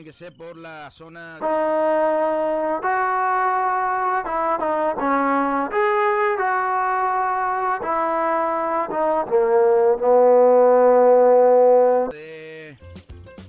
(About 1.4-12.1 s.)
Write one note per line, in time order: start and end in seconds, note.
1.41 2.82 D#4
2.82 4.25 F#4
4.25 4.59 E4
4.59 4.95 D#4
4.99 5.71 C#4
5.71 6.38 G#4
6.38 7.81 F#4
7.82 8.89 E4
8.90 9.26 D#4
9.26 9.97 A#3
9.97 12.11 B3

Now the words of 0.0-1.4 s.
que ser por la zona